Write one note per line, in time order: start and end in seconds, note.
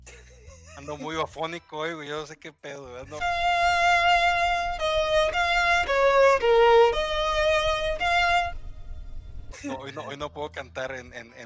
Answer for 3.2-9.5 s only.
3.20 4.78 F5
4.78 5.31 D#5
5.32 5.85 F5
5.86 6.40 C#5
6.40 6.92 A#4
6.92 7.98 D#5
7.99 8.52 F5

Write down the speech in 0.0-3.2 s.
Ando muy afónico hoy, Yo no sé qué pedo.